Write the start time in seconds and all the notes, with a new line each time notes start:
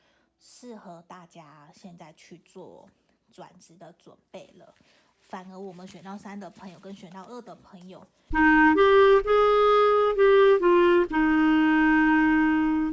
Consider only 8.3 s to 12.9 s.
8.33 D#4
8.75 G4
9.24 G#4
10.15 G4
10.59 F4
11.10 D#4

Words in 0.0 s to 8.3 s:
适合大家现在去做转职的准备了。反而我们选到三的朋友跟选到二的朋友，